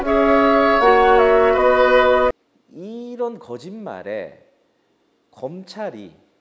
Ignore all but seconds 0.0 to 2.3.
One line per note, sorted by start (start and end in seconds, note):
0.00 0.77 C#4
0.00 0.81 G#4
0.00 1.53 C#5
0.00 0.80 E5
0.79 1.55 A#3
0.79 2.31 F#4
0.79 1.18 F#5
1.18 1.56 E5
1.53 2.31 B3
1.53 2.30 B4
1.53 2.31 D#5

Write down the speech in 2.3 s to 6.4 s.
이런 거짓말에 검찰이